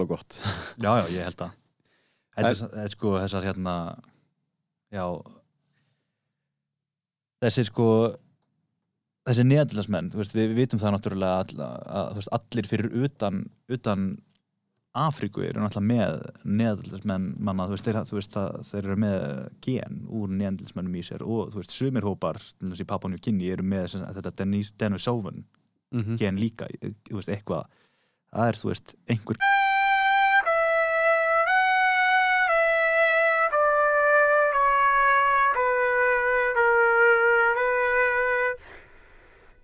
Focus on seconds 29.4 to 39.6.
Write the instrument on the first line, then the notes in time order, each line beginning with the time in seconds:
trumpet
29.40 G5
30.44 E5
31.46 F#5
32.48 E5
33.51 D5
34.52 C#5
35.54 B4
36.55 A#4
37.55 B4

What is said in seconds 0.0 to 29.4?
og gott. Já, já, ég held að. Er, þetta er sko þessar hérna já þessi sko þessi neðaldarsmenn, við, vitum það náttúrulega all, að, veist, allir fyrir utan, utan Afríku eru náttúrulega með neðaldarsmenn manna, þú veist, þeir, þú veist þeir eru með gen úr neðaldarsmennum í sér og þú veist, sumir hópar, til þess í Papua New Guinea eru með sem, þetta Denisovan mm -hmm. gen líka, þú veist, eitthvað það er, þú veist, einhver